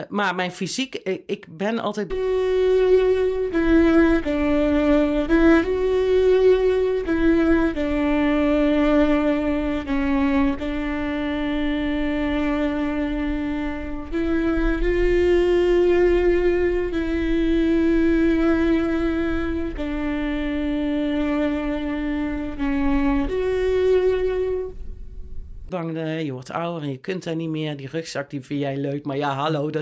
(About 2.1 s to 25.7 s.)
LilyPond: \new Staff \with { instrumentName = "viola" } { \time 4/4 \tempo 4 = 85 fis'2 e'4 d'4~ | d'8 e'8 fis'2 e'4 | d'2. cis'4 | d'1~ |
d'4 e'4 f'2~ | f'4 e'2.~ | e'4 d'2.~ | d'4 cis'4 fis'2 | }